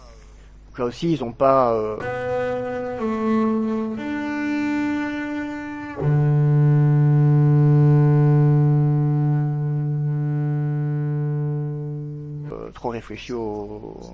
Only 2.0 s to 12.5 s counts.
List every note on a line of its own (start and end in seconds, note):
2.00 2.99 B3
2.99 3.97 A3
3.97 5.97 D4
6.00 12.50 D3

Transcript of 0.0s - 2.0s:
Donc là aussi, ils n'ont pas